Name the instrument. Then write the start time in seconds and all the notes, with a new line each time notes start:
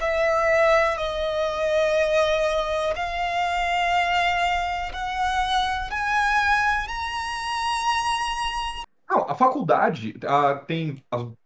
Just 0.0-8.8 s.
violin
0.00 E5
0.97 D#5
2.95 F5
4.92 F#5
5.90 G#5
6.88 A#5